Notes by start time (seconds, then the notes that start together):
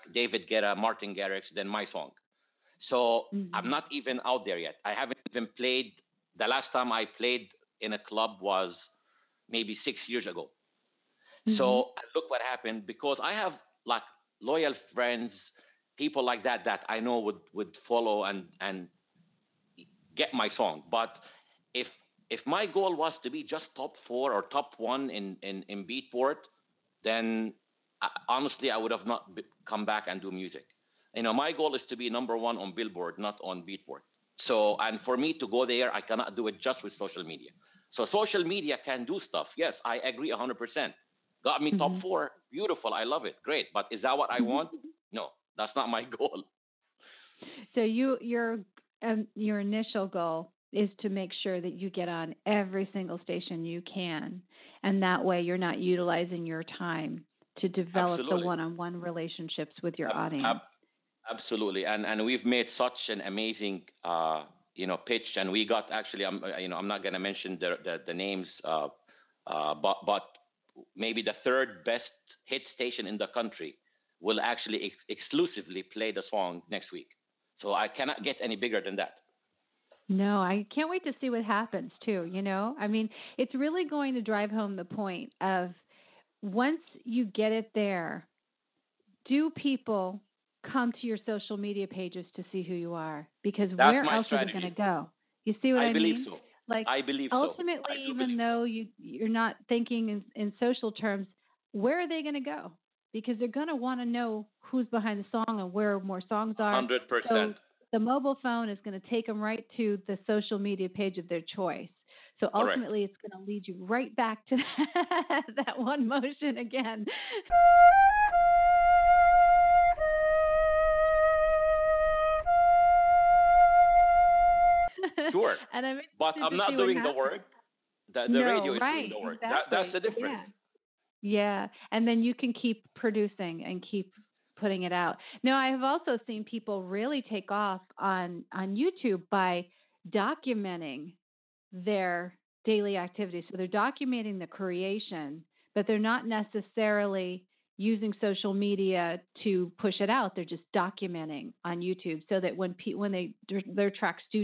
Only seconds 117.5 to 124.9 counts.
117.50 F5
117.90 G5
118.08 G#5
118.31 F5
119.96 D#5
122.44 F5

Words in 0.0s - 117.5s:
David Guetta, Martin Garrix, then my song. So mm-hmm. I'm not even out there yet. I haven't even played. The last time I played in a club was maybe six years ago. Mm-hmm. So look what happened because I have like loyal friends, people like that that I know would would follow and and get my song. But if my goal was to be just top four or top one in, in, in Beatport, then I, honestly, I would have not be, come back and do music. You know, my goal is to be number one on Billboard, not on Beatport. So, and for me to go there, I cannot do it just with social media. So, social media can do stuff. Yes, I agree 100%. Got me mm-hmm. top four. Beautiful. I love it. Great. But is that what I want? No, that's not my goal. So you your um, your initial goal is to make sure that you get on every single station you can, and that way you're not utilizing your time to develop Absolutely. the one-on-one relationships with your audience. Ab- absolutely, and and we've made such an amazing. Uh, you know, pitch, and we got actually. I'm, you know, I'm not going to mention the the, the names, uh, uh, but but maybe the third best hit station in the country will actually ex- exclusively play the song next week. So I cannot get any bigger than that. No, I can't wait to see what happens too. You know, I mean, it's really going to drive home the point of once you get it there, do people come to your social media pages to see who you are? Because That's where else strategy. are they going to go? You see what I, mean? I believe mean? so. Like I believe ultimately, so. I even believe. though you you're not thinking in, in social terms, where are they going to go? Because they're going to want to know who's behind the song and where more songs are. Hundred So percent. The mobile phone is going to take them right to the social media page of their choice. So ultimately, it's going to lead you right back to that one motion again.